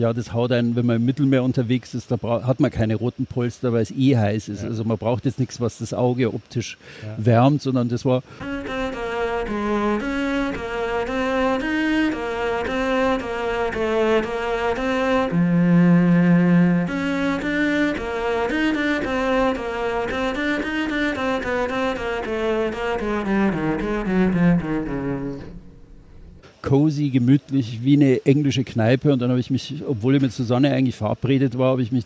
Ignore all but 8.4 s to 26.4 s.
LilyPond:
\new Staff \with { instrumentName = "cello" } { \time 4/4 \tempo 4 = 113 cis'8 c'8 ais4 gis4 cis'4 | ais4 c'4 dis'4 ais4 | c'4 ais4 a4 ais4 | c'4 f2. |
cis'4 d'4 ais4 dis'8 d'8 | c'4 ais4 c'8 d'8 dis'8 d'8 | c'8 b8 c'8 ais8 a4 ais8 gis8 | g8 dis8 gis8 fis8 f8 dis8 cis4 | }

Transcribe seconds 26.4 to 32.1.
cozy, gemütlich, wie eine englische Kneipe. Und dann habe ich mich, obwohl ich mit Susanne eigentlich verabredet war, habe ich mich